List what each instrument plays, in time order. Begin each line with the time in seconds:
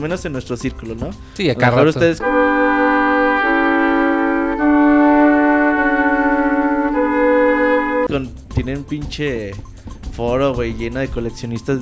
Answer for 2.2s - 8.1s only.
2.20 bassoon B3, clarinet D4, oboe G4, flute B4
3.40 bassoon C#4, clarinet E4, flute A4
4.57 bassoon D4, clarinet D4, oboe F#4
5.75 bassoon C#4
6.92 bassoon B3, oboe G#4, flute B4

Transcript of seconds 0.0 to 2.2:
menos en nuestro círculo, ¿no? Sí, A acá lo mejor rato. ustedes